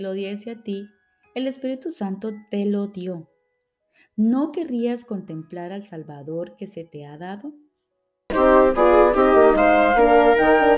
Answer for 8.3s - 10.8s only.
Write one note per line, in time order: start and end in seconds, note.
8.30 8.74 C4
8.30 8.71 D#4
8.30 8.75 G4
8.30 8.73 C5
8.74 9.15 B3
8.74 9.11 F4
8.74 9.13 G#4
8.74 9.16 D5
9.11 9.34 C4
9.11 9.93 D#4
9.11 9.54 G4
9.11 9.56 D#5
9.34 9.54 A#3
9.54 9.94 G#3
9.54 9.98 C5
9.54 10.37 F5
9.94 10.35 A#3
9.94 10.36 D4
9.94 10.78 A#4
10.36 10.78 D#3
10.36 10.56 D#4
10.36 10.78 G5
10.60 10.78 D4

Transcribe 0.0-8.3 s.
lo diese a ti, el Espíritu Santo te lo dio. ¿No querrías contemplar al Salvador que se te ha dado?